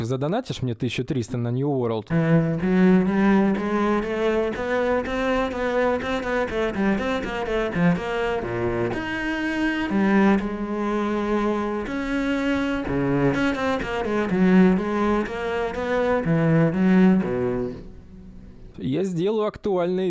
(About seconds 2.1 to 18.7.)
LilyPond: \new Staff \with { instrumentName = "cello" } { \time 4/4 \tempo 4 = 123 e4 fis4 g4 gis4 | a4 b4 c'4 b4 | c'8 b8 a8 g8 c'8 ais8 a8 f8 | ais4 ais,4 dis'2 |
g4 gis2. | cis'2 cis4 cis'8 c'8 | ais8 gis8 fis4 gis4 ais4 | b4 e4 fis4 b,4 | }